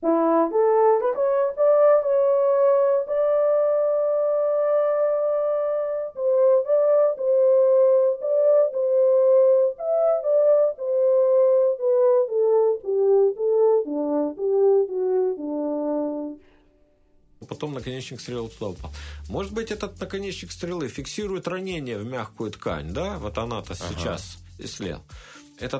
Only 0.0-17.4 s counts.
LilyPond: \new Staff \with { instrumentName = "horn" } { \time 4/4 \tempo 4 = 117 e'4 a'4 b'16 cis''8. d''4 | cis''2 d''2~ | d''1 | c''4 d''4 c''2 |
d''4 c''2 e''4 | d''4 c''2 b'4 | a'4 g'4 a'4 d'4 | g'4 fis'4 d'2 | }